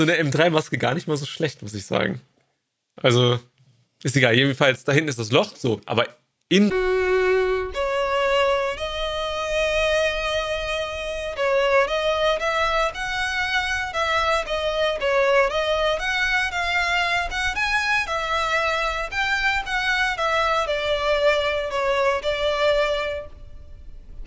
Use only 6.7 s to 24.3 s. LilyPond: \new Staff \with { instrumentName = "violin" } { \time 4/4 \tempo 4 = 116 fis'2 cis''2 | dis''1~ | dis''4 cis''4 dis''4 e''4 | fis''2 e''4 dis''4 |
cis''4 dis''4 fis''4 f''4~ | f''8 fis''8 gis''4 e''2 | g''4 fis''4 e''4 d''4~ | d''4 cis''4 d''2 | }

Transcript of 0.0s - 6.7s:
eine M3-Maske gar nicht mal so schlecht, muss ich sagen. Also, ist egal. Jedenfalls, da hinten ist das Loch, so. Aber innen